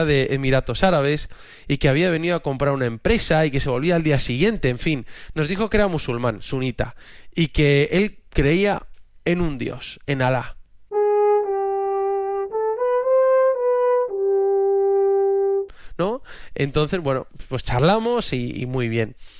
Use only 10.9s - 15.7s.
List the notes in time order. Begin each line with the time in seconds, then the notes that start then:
10.91 G#4
11.44 G4
12.50 A4
12.77 B4
13.03 C5
13.55 B4
14.08 G4